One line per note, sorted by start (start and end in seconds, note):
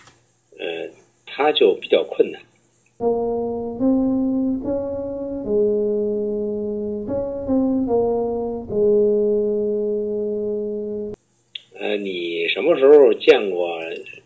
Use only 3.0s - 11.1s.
3.00 3.79 A#3
3.79 4.60 C4
4.64 5.44 C#4
5.44 7.07 G#3
7.07 7.46 C#4
7.46 7.86 C4
7.86 8.68 A#3
8.70 11.13 G#3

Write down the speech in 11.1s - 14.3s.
呃，你什么时候见过？